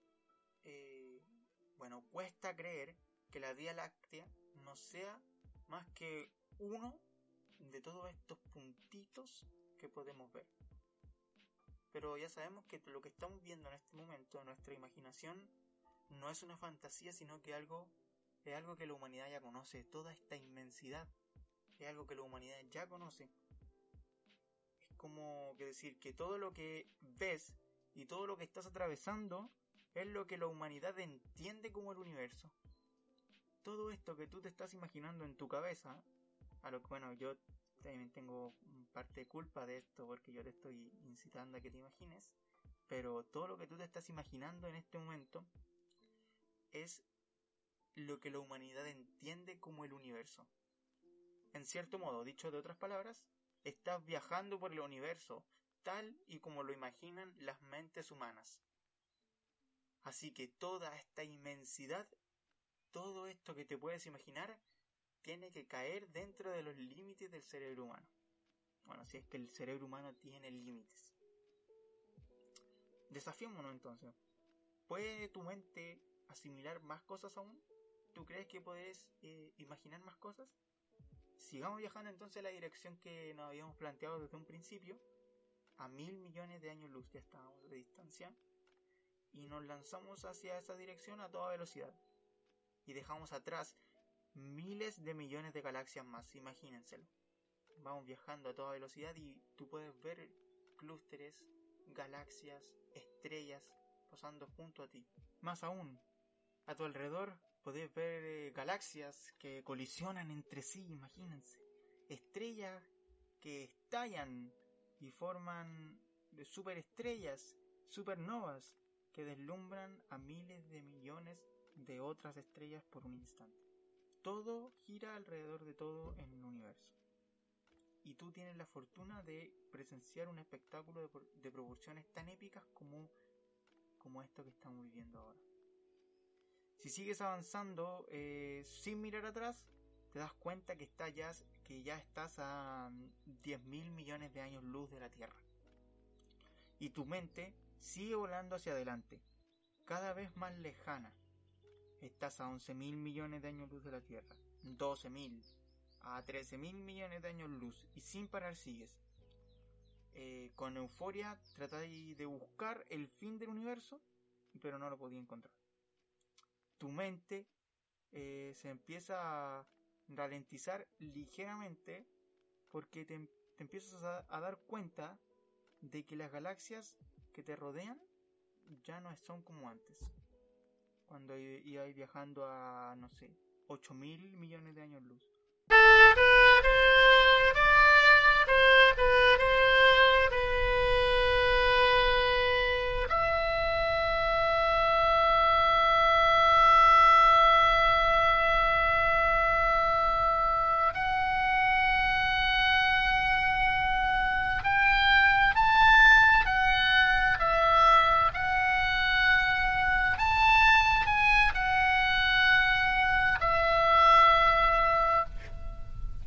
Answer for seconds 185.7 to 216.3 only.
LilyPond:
\new Staff \with { instrumentName = "oboe" } { \time 4/4 \tempo 4 = 65 a'8 b'8 c''4 d''4 c''8 b'8 | c''4 b'2. | e''1~ | e''1~ |
e''8 fis''2.~ fis''8~ | fis''8 g''4 a''4 fis''4 e''8~ | e''8 fis''2 a''4 gis''8 | fis''2 e''2 | }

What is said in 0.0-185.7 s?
eh, bueno, cuesta creer que la Vía Láctea no sea más que uno de todos estos puntitos que podemos ver. Pero ya sabemos que lo que estamos viendo en este momento, nuestra imaginación, no es una fantasía, sino que algo es algo que la humanidad ya conoce, toda esta inmensidad es algo que la humanidad ya conoce. Es como que decir que todo lo que ves y todo lo que estás atravesando es lo que la humanidad entiende como el universo. Todo esto que tú te estás imaginando en tu cabeza, a lo que bueno, yo también tengo parte de culpa de esto porque yo te estoy incitando a que te imagines, pero todo lo que tú te estás imaginando en este momento es lo que la humanidad entiende como el universo. En cierto modo, dicho de otras palabras, estás viajando por el universo tal y como lo imaginan las mentes humanas. Así que toda esta inmensidad, todo esto que te puedes imaginar, tiene que caer dentro de los límites del cerebro humano. Bueno, si es que el cerebro humano tiene límites. Desafiémonos entonces. ¿Puede tu mente asimilar más cosas aún? ¿Tú crees que puedes eh, imaginar más cosas? Sigamos viajando entonces a la dirección que nos habíamos planteado desde un principio. A mil millones de años luz ya estábamos de distancia. Y nos lanzamos hacia esa dirección a toda velocidad. y dejamos atrás miles de millones de galaxias más, imagínenselo. Vamos viajando a toda velocidad y tú puedes ver clústeres, galaxias, estrellas pasando junto a ti. Más aún, a tu alrededor podés ver eh, galaxias que colisionan entre sí, imagínense. Estrellas que estallan y forman superestrellas, supernovas, que deslumbran a miles de millones de otras estrellas por un instante. Todo gira alrededor de todo en el universo. Y tú tienes la fortuna de presenciar un espectáculo de, proporciones tan épicas como, como esto que estamos viviendo ahora. Si sigues avanzando eh, sin mirar atrás, te das cuenta que, ya, que ya estás a 10 mil millones de años luz de la Tierra. Y tu mente sigue volando hacia adelante, cada vez más lejana. Estás a 11 mil millones de años luz de la Tierra, 12 mil, a 13 mil millones de años luz, y sin parar sigues. Eh, con euforia tratáis de buscar el fin del universo, pero no lo podía encontrar. Tu mente eh, se empieza a ralentizar ligeramente porque te, empiezas a, dar cuenta de que las galaxias que te rodean ya no son como antes. Cuando ibas viajando a, no sé, 8 mil millones de años luz,